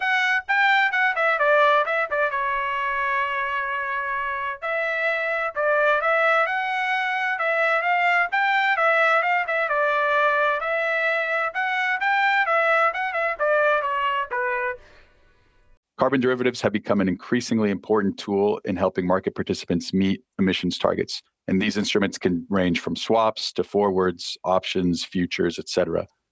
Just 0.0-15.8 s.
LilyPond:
\new Staff \with { instrumentName = "trumpet" } { \time 4/4 \tempo 4 = 130 fis''4 g''4 fis''8 e''8 d''4 | e''8 d''8 cis''2.~ | cis''2 e''2 | d''4 e''4 fis''2 |
e''4 f''4 g''4 e''4 | f''8 e''8 d''2 e''4~ | e''4 fis''4 g''4 e''4 | fis''8 e''8 d''4 cis''4 b'4 | }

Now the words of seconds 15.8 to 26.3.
Carbon derivatives have become an increasingly important tool in helping market participants meet emissions targets. And these instruments can range from swaps to forwards, options, futures, etc.